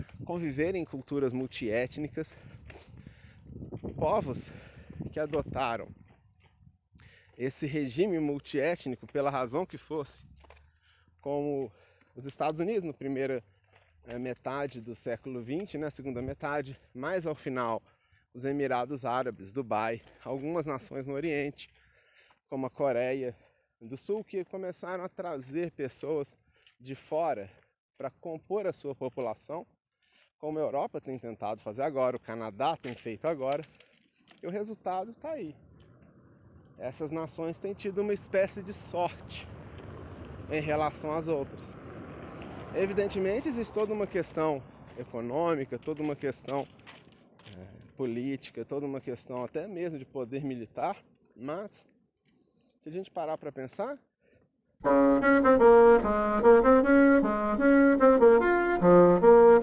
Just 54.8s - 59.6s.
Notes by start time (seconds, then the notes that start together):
54.84 C#3
55.20 C#4
55.43 C4
55.58 A#3
56.03 G#3
56.42 A#3
56.62 C4
56.82 C#4
57.22 G#3
57.57 C#4
57.99 C4
58.19 A#3
58.39 F4
58.81 F3
59.20 A#3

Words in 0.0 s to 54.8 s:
conviverem em culturas multiétnicas. Povos que adotaram esse regime multiétnico, pela razão que fosse, como os Estados Unidos no primeiro é, metade do século XX, né, segunda metade, mais ao final os Emirados Árabes, Dubai, algumas nações no Oriente, como a Coreia do Sul, que começaram a trazer pessoas de fora para compor a sua população, como a Europa tem tentado fazer agora, o Canadá tem feito agora, e o resultado está aí. Essas nações têm tido uma espécie de sorte em relação às outras. Evidentemente, existe toda uma questão econômica, toda uma questão é, política, toda uma questão até mesmo de poder militar, mas se a gente parar para pensar,